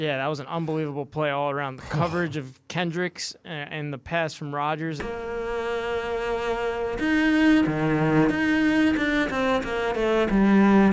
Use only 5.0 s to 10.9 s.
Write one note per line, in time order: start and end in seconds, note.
5.00 6.98 A#3
6.98 7.64 D#4
7.66 8.29 D#3
8.29 8.95 D#4
8.96 9.29 D4
9.29 9.62 C4
9.63 9.95 A#3
9.95 10.28 A3
10.30 10.92 G3